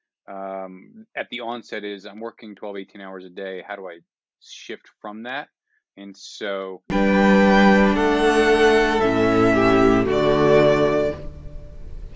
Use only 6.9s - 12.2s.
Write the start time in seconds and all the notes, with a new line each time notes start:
6.90 G3 D4 B4 G5
7.95 A3 A4 F#5
9.00 A2 C#4 E5
9.53 G4
10.05 D3 A3 F#4 D5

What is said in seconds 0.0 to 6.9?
um, at the onset is I'm working 12, 18 hours a day. How do I shift from that? And so